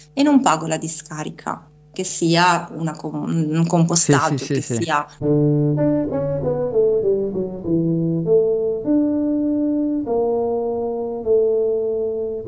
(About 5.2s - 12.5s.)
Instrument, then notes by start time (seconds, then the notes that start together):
tuba
5.21 D3
5.76 D4
6.11 C#4
6.43 B3
6.72 A3
7.02 G3
7.33 F#3
7.64 E3
8.25 A3
8.84 D4
10.06 A#3
11.24 A3